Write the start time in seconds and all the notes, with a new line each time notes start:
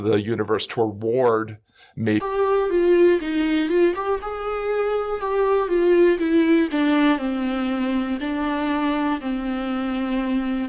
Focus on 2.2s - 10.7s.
2.20 G4
2.70 F4
3.20 D#4
3.69 F4
3.95 G4
4.22 G#4
5.20 G4
5.68 F4
6.19 E4
6.71 D4
7.18 C4
8.20 D4
9.20 C4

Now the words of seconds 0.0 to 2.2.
the universe to reward me